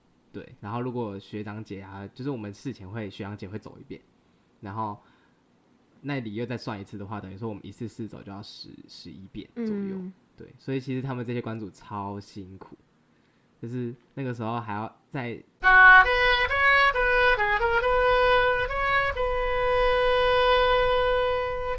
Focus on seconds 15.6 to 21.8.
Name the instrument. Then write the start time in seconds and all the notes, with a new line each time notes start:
oboe
15.62 F#4
16.04 B4
16.49 C#5
16.94 B4
17.37 G#4
17.60 A#4
17.81 B4
18.68 C#5
19.15 B4